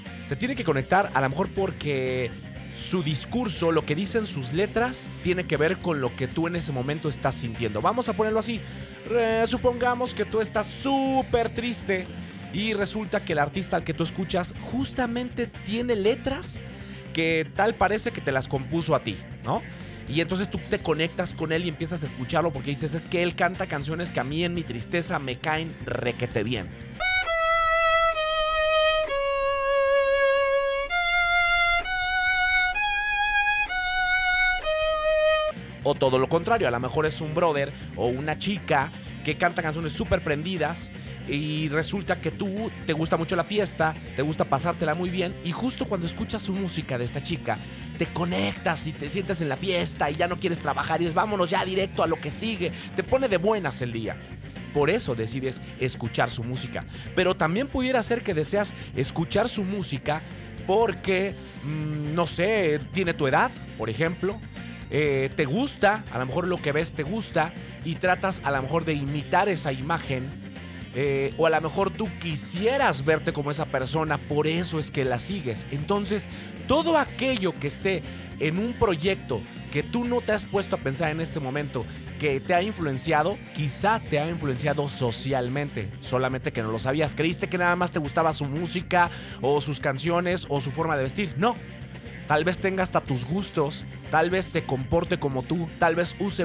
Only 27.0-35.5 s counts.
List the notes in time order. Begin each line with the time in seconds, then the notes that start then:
27.00 F#5
27.26 E5
28.14 D#5
29.08 C#5
30.89 F5
31.84 F#5
32.74 G#5
33.68 F#5
34.63 D#5